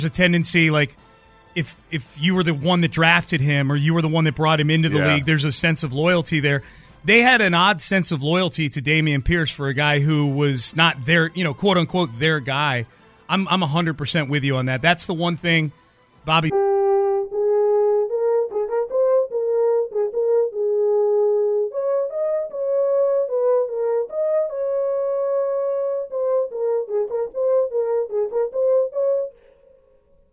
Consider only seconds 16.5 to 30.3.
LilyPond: \new Staff \with { instrumentName = "horn" } { \time 4/4 \tempo 4 = 150 g'2 gis'2 | ais'4 gis'8 ais'8 c''4 ais'4~ | ais'8 gis'8 ais'4 gis'2~ | gis'4 cis''4 dis''4 cis''4~ |
cis''4 b'4 ais'4 dis''4 | cis''1 | c''4 ais'4 gis'8 ais'8 c''4 | ais'4 gis'8 ais'8 c''4 cis''4 | }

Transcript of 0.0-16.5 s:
a tendency like if if you were the one that drafted him or you were the one that brought him into the Yeah. league, there's a sense of loyalty there. They had an odd sense of loyalty to Dameon Pierce for a guy who was not their, you know, quote unquote their guy. I'm I'm 100% with you on that. That's the one thing Bobby